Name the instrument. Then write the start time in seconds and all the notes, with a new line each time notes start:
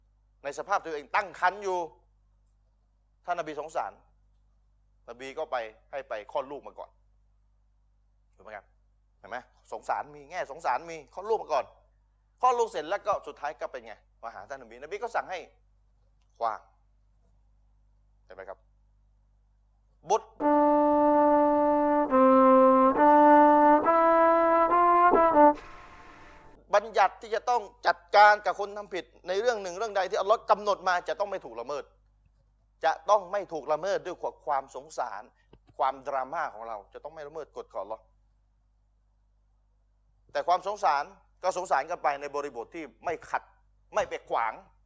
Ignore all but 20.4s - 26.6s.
trombone
20.40 D4
22.09 C4
22.96 D4
23.84 E4
24.69 F4
25.14 E4
25.32 D4